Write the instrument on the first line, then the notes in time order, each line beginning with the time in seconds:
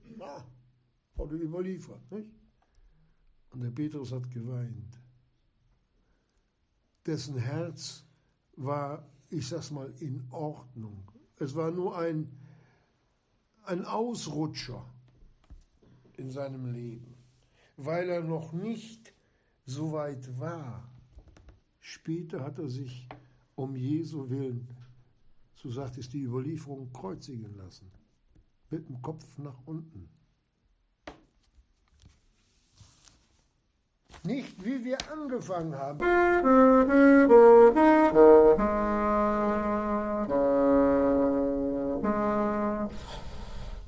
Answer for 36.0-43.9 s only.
bassoon
36.00 F4
36.42 C4
36.86 C#4
37.28 A#3
37.75 D#4
38.12 D#3
38.57 G#3
40.27 C#3
42.02 G#3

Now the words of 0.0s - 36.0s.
Na, wurde überliefert, nicht? Und der Petrus hat geweint dessen Herz war, ich sag's mal, in Ordnung. Es war nur ein, ein Ausrutscher in seinem Leben, weil er noch nicht so weit war. Später hat er sich um Jesu willen, so sagt es die Überlieferung, kreuzigen lassen, mit dem Kopf nach unten. Nicht wie wir angefangen haben.